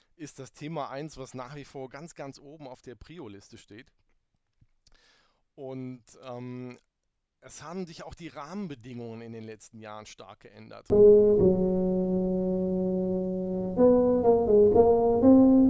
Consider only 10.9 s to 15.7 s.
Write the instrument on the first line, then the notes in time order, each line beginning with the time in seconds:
tuba
10.90 G#3
11.39 F#3
13.76 B3
14.23 A#3
14.47 G#3
14.74 A#3
15.22 C4